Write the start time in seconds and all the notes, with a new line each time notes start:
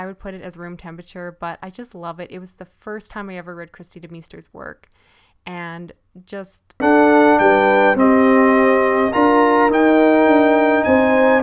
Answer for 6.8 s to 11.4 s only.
6.80 D4 A4 F#5
7.38 G3 B4 G5
7.95 C4 G4 D#5
9.12 D4 F4 A#4 A#5
9.70 D#4 G5
10.27 D4
10.84 C4 C5 G#5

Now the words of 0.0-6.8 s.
would put it as room temperature, but I just love it. It was the first time I ever read Kristi DeMeester's work and just